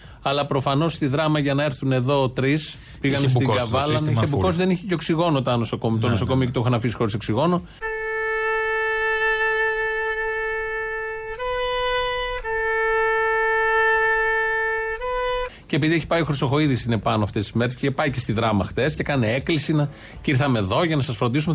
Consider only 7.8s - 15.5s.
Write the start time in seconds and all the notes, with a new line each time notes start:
7.81 A4
11.38 B4
12.43 A4
14.99 B4